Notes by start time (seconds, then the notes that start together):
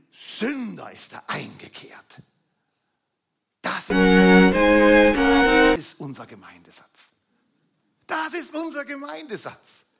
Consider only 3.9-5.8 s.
3.90 F#3 C#4 A#4 F#5
4.51 G#3 D#4 C5 G#5
5.14 A#3 C#4 A#4 F#5
5.45 C4 D#4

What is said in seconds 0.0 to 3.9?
Sünder ist er eingekehrt. Das